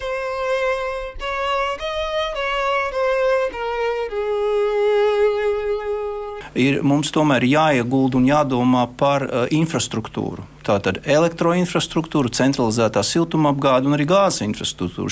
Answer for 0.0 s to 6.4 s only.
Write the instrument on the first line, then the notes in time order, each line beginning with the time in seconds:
violin
0.00 C5
1.19 C#5
1.79 D#5
2.35 C#5
2.91 C5
3.52 A#4
4.08 G#4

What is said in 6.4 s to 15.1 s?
ir, mums tomēr jāiegulda un jādomā par infrastruktūru. Tātad elektroinfrastruktūra, centralizētā siltumapgāde un arī gāzes infrastruktūra.